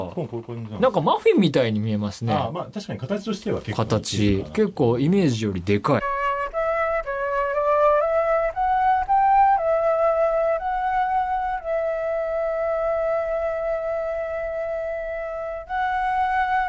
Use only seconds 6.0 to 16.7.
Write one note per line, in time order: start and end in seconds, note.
6.00 6.50 C#5
6.52 7.03 E5
7.04 7.54 C#5
7.54 8.00 D5
8.00 8.51 E5
8.54 9.04 F#5
9.07 9.57 G5
9.57 10.58 E5
10.58 11.60 F#5
11.60 15.66 E5
15.67 16.68 F#5